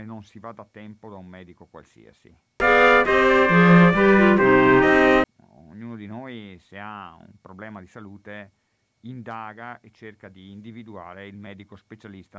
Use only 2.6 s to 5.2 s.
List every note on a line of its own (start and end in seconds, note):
2.60 3.04 B3
2.60 3.05 G#4
2.60 3.05 D5
2.60 3.04 F5
3.05 3.49 C4
3.05 3.49 G4
3.05 3.94 C5
3.05 3.27 D#5
3.28 4.37 D5
3.49 3.93 F3
3.49 3.94 G#4
3.94 4.38 G3
3.94 4.17 G4
3.94 4.37 B4
4.18 4.40 F4
4.37 4.83 C3
4.37 5.24 D#4
4.37 5.24 G4
4.37 4.81 C5
4.81 5.24 C4
4.81 5.24 D#5